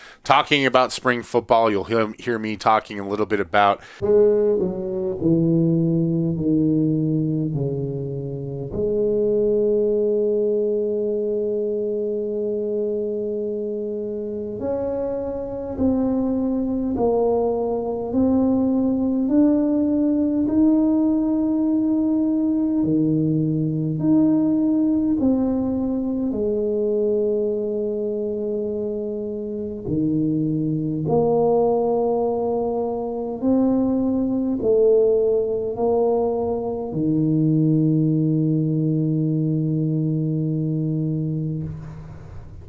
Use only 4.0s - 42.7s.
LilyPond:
\new Staff \with { instrumentName = "tuba" } { \time 4/4 \tempo 4 = 51 gis8 fis8 e4 dis4 cis4 | gis1~ | gis4 cis'4 c'4 ais4 | c'4 d'4 dis'2 |
dis4 dis'4 c'4 gis4~ | gis2 dis4 ais4~ | ais4 c'4 a4 ais4 | dis1 | }